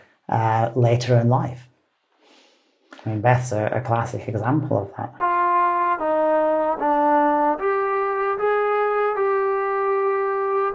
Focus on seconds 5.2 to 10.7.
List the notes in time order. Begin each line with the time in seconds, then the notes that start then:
5.20 F4
5.99 D#4
6.79 D4
7.59 G4
8.38 G#4
9.15 G4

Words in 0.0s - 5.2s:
uh, later in life. I mean, Beth's a, a classic example of that.